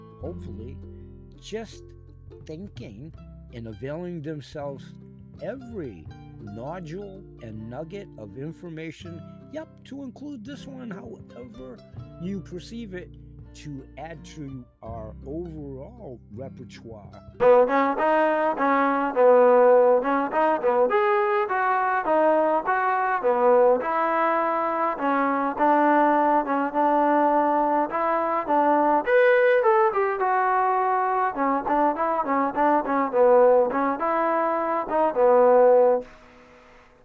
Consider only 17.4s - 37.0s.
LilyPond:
\new Staff \with { instrumentName = "trombone" } { \time 4/4 \tempo 4 = 103 b8 cis'8 dis'4 cis'4 b4~ | b8 cis'8 dis'8 b8 gis'4 fis'4 | dis'4 fis'4 b4 e'4~ | e'4 cis'4 d'4. cis'8 |
d'2 e'4 d'4 | b'4 a'8 g'8 fis'2 | cis'8 d'8 e'8 cis'8 d'8 cis'8 b4 | cis'8 e'4. dis'8 b4. | }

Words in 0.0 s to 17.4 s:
hopefully, just thinking and availing themselves every nodule and nugget of information. Yep, to include this one, however you perceive it, to add to our overall repertoire